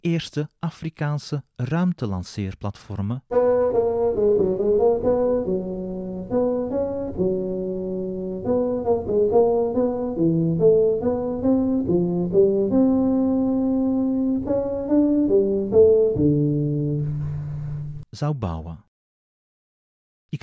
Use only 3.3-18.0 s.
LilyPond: \new Staff \with { instrumentName = "tuba" } { \time 4/4 \tempo 4 = 140 b4 ais4 gis8 fis8 gis8 ais8 | b4 fis2 b4 | cis'4 fis2. | b4 ais8 gis8 ais4 b4 |
e4 a4 b4 c'4 | f4 g4 c'2~ | c'2 cis'4 d'4 | g4 a4 d2 | }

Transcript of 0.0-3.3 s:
eerste Afrikaanse ruimtelanceerplatformen